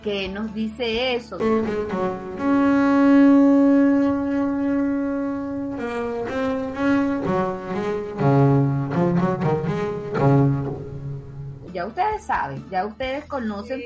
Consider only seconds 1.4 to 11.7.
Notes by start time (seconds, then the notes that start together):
1.40 A3
1.66 G#3
1.90 F#3
2.37 C#4
5.78 A#3
6.28 C4
6.74 C#4
7.25 F#3
7.74 G#3
8.20 C#3
8.94 F3
9.20 F#3
9.42 D#3
9.67 G#3
10.18 C#3